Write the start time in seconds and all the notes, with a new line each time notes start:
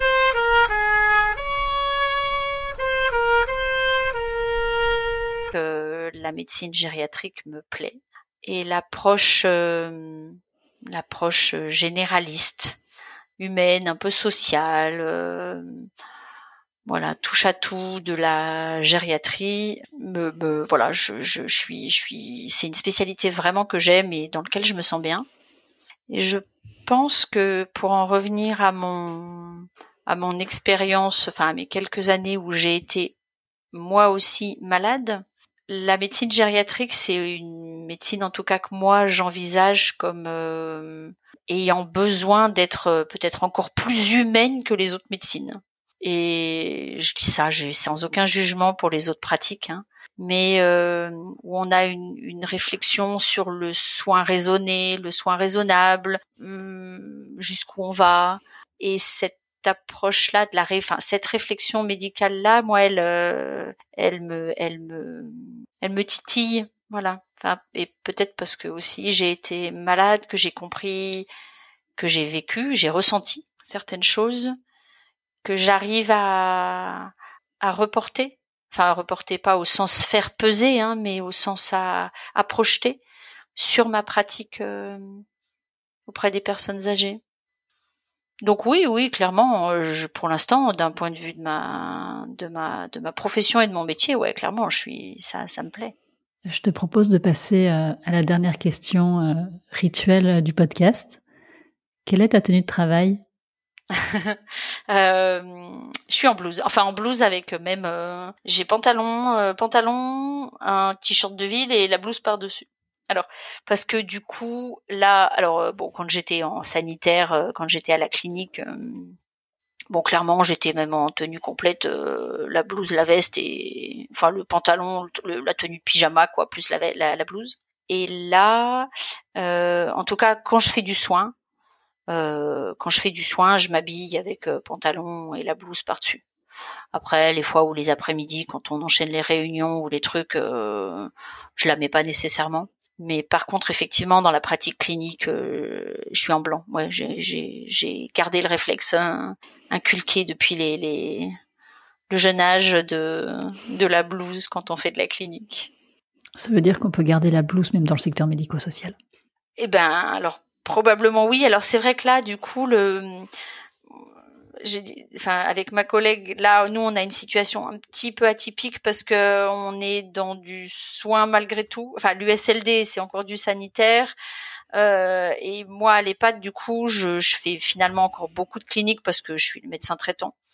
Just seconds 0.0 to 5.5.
0.00 C5
0.33 A#4
0.68 G#4
1.36 C#5
2.78 C5
3.11 A#4
3.47 C5
4.13 A#4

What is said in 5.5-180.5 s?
la médecine gériatrique me plaît et l'approche, l'approche généraliste, humaine, un peu sociale voilà touche à tout de la gériatrie. Me, me voilà je, suis je suis c'est une spécialité vraiment que j'aime et dans lequel je me sens bien. Et je pense que pour en revenir à mon à mon expérience enfin à mes quelques années où j'ai été moi aussi malade la médecine gériatrique c'est une médecine en tout cas que moi j'envisage comme euh, ayant besoin d'être euh, peut-être encore plus humaine que les autres médecines. Et je dis ça, sans aucun jugement pour les autres pratiques, hein, mais euh, où on a une, une, réflexion sur le soin raisonné, le soin raisonnable, hum, jusqu'où on va, et cette approche-là de la, ré... enfin cette réflexion médicale-là, moi, elle, euh, elle me, elle me, elle me titille, voilà. Enfin, et peut-être parce que aussi j'ai été malade, que j'ai compris, que j'ai vécu, j'ai ressenti certaines choses que j'arrive à, à reporter, enfin à reporter pas au sens faire peser, hein, mais au sens à, à projeter sur ma pratique euh, auprès des personnes âgées. Donc oui, oui, clairement, euh, je, pour l'instant, d'un point de vue de ma, de ma, de ma profession et de mon métier, ouais, clairement, je suis, ça, ça me plaît. Je te propose de passer euh, à la dernière question rituelle du podcast. Quelle est ta tenue de travail? Euh, je suis en blouse, enfin en blouse avec même euh, j'ai pantalon, euh, pantalon, un t-shirt de ville et la blouse par dessus. Alors parce que du coup là, alors euh, bon quand j'étais en sanitaire, quand j'étais à la clinique, bon clairement j'étais même en tenue complète, la blouse, la veste et enfin le pantalon, la tenue pyjama quoi, plus la, la, la blouse. Et là, en tout cas quand je fais du soin, euh, quand je fais du soin, je m'habille avec euh, pantalon et la blouse par-dessus. Après, les fois où les après-midi, quand on enchaîne les réunions ou les trucs, euh, je la mets pas nécessairement. Mais par contre, effectivement, dans la pratique clinique, euh, je suis en blanc. Ouais, j'ai gardé le réflexe inculqué depuis les, les, le jeune âge de, de la blouse quand on fait de la clinique. Ça veut dire qu'on peut garder la blouse même dans le secteur médico-social? Eh ben, alors Probablement oui. Alors c'est vrai que là, du coup, le, enfin, avec ma collègue, là, nous, on a une situation un petit peu atypique parce que on est dans du soin malgré tout. Enfin, l'USLD, c'est encore du sanitaire. Euh, et moi, à l'EHPAD, du coup, je, je, fais finalement encore beaucoup de cliniques parce que je suis le médecin traitant.